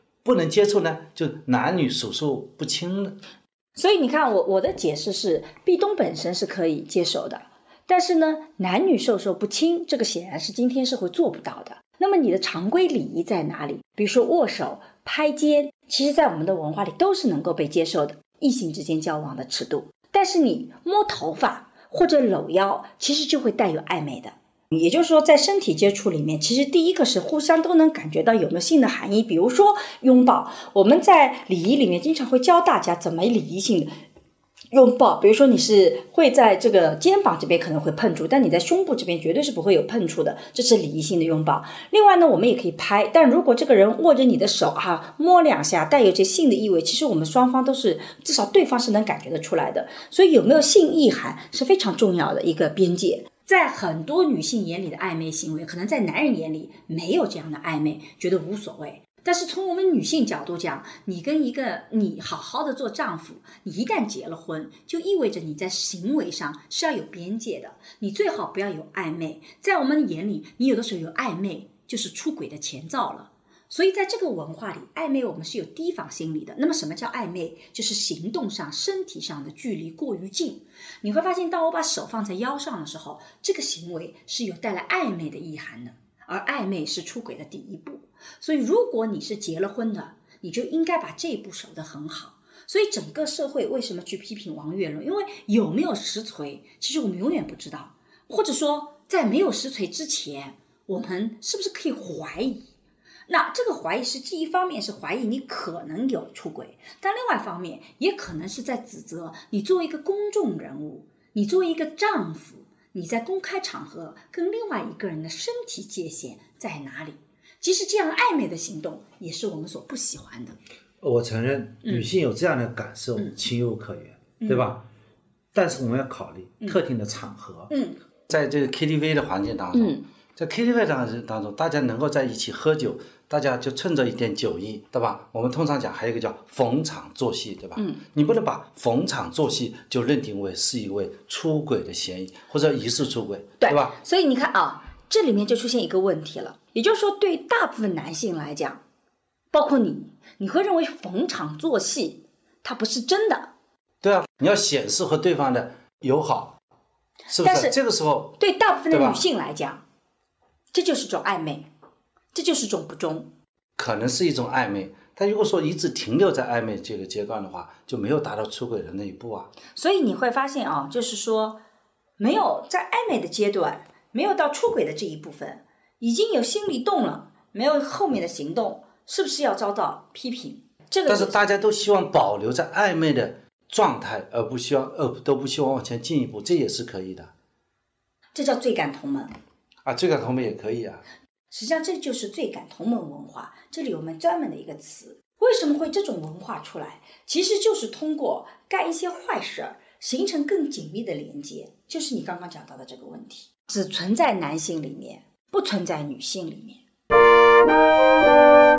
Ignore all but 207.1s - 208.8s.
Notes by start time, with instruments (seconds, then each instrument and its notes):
207.10 tuba A#3, trombone F4, horn A#4, trumpet D5
207.66 tuba D#4, trombone D#4, trumpet G5
207.95 horn C5
208.20 tuba B3, trombone D4, horn D5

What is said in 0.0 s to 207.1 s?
不能接触呢？就男女手术不亲呢？所以你看，我我的解释是，壁咚本身是可以接受的，但是呢，男女授受不亲，这个显然是今天社会做不到的。那么你的常规礼仪在哪里？比如说握手、拍肩，其实在我们的文化里都是能够被接受的，异性之间交往的尺度。但是你摸头发或者搂腰，其实就会带有暧昧的。也就是说，在身体接触里面，其实第一个是互相都能感觉到有没有性的含义。比如说拥抱，我们在礼仪里面经常会教大家怎么礼仪性的拥抱。比如说你是会在这个肩膀这边可能会碰触，但你在胸部这边绝对是不会有碰触的，这是礼仪性的拥抱。另外呢，我们也可以拍，但如果这个人握着你的手哈，摸两下带有些性的意味，其实我们双方都是至少对方是能感觉得出来的。所以有没有性意涵是非常重要的一个边界。在很多女性眼里的暧昧行为，可能在男人眼里没有这样的暧昧，觉得无所谓。但是从我们女性角度讲，你跟一个你好好的做丈夫，你一旦结了婚，就意味着你在行为上是要有边界的，你最好不要有暧昧。在我们眼里，你有的时候有暧昧就是出轨的前兆了。所以，在这个文化里，暧昧我们是有提防心理的。那么，什么叫暧昧？就是行动上、身体上的距离过于近。你会发现，当我把手放在腰上的时候，这个行为是有带来暧昧的意涵的。而暧昧是出轨的第一步。所以，如果你是结了婚的，你就应该把这一步守得很好。所以，整个社会为什么去批评王岳伦？因为有没有实锤，其实我们永远不知道。或者说，在没有实锤之前，我们是不是可以怀疑？那这个怀疑是，第一方面是怀疑你可能有出轨，但另外一方面也可能是在指责你作为一个公众人物，你作为一个丈夫，你在公开场合跟另外一个人的身体界限在哪里？其实这样暧昧的行动也是我们所不喜欢的。我承认女性有这样的感受，情有可原，对吧？但是我们要考虑特定的场合，嗯，在这个 KTV 的环境当中，在 KTV 当中当中，大家能够在一起喝酒。大家就趁着一点酒意，对吧？我们通常讲还有一个叫逢场作戏，对吧？嗯，你不能把逢场作戏就认定为是一位出轨的嫌疑或者疑似出轨，对吧？所以你看啊，这里面就出现一个问题了，也就是说，对大部分男性来讲，包括你，你会认为逢场作戏，它不是真的。对啊，你要显示和对方的友好，是不是？这个时候对大部分的女性来讲，这就是种暧昧。这就是种不忠，可能是一种暧昧。但如果说一直停留在暧昧这个阶段的话，就没有达到出轨的那一步啊。所以你会发现啊，就是说，没有在暧昧的阶段，没有到出轨的这一部分，已经有心理动了，没有后面的行动，是不是要遭到批评？这个。但是大家都希望保留在暧昧的状态，而不希望呃都不希望往前进一步，这也是可以的。这叫罪感同盟啊，罪感同盟也可以啊。实际上，这就是罪感同盟文化。这里我们专门的一个词，为什么会这种文化出来？其实就是通过干一些坏事儿，形成更紧密的连接。就是你刚刚讲到的这个问题，只存在男性里面，不存在女性里面。